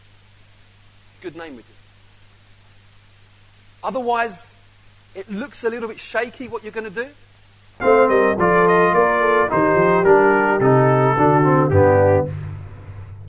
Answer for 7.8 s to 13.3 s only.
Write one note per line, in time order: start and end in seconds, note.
7.80 8.09 A3
7.80 8.36 C4
7.80 8.09 C5
7.80 8.08 F5
8.08 8.37 G3
8.08 8.37 A#4
8.08 8.36 D#5
8.37 8.93 F3
8.37 9.48 F4
8.37 8.93 A4
8.37 8.67 D5
8.67 8.94 D#5
8.93 9.48 A#3
8.93 9.21 A#4
8.93 9.50 D5
9.21 9.49 A4
9.48 9.75 D#3
9.48 10.04 D#4
9.48 11.16 G4
9.48 10.04 C5
9.75 10.03 F3
10.04 10.60 G3
10.04 10.60 D4
10.04 10.60 A#4
10.60 11.15 C3
10.60 11.17 D#4
10.60 11.69 A4
11.16 11.70 D3
11.16 11.43 D4
11.16 11.71 F#4
11.43 11.71 C4
11.69 12.25 G2
11.69 12.27 B3
11.69 12.28 D4
11.69 12.25 G4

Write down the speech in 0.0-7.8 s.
Good name with you. Otherwise, it looks a little bit shaky what you're going to do.